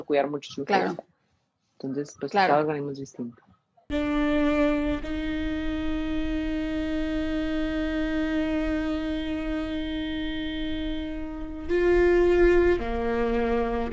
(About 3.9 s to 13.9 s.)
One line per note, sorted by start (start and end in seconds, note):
3.90 5.01 D4
5.03 11.69 D#4
11.69 12.79 F4
12.79 13.91 A#3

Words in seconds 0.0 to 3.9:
a cuidar mucho su claro. Entonces, pues claro. cada organismo es distinto.